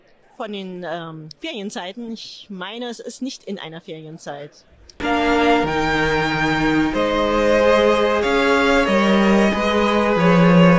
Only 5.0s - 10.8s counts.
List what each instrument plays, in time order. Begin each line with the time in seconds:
5.00 cello A#3, viola D4, violin A#4 F5
5.63 cello D#3, viola D#4, violin G5
6.92 cello G#3, violin C5 D#5
7.59 viola G#4
8.22 cello C#4, violin C#5 F5
8.85 cello G3, viola A#4, violin D#5
9.51 cello G#3, viola G#4, violin B4
10.16 cello F3, violin C#5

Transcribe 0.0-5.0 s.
von den ähm, Ferienzeiten. Ich meine, es ist nicht in einer Ferienzeit.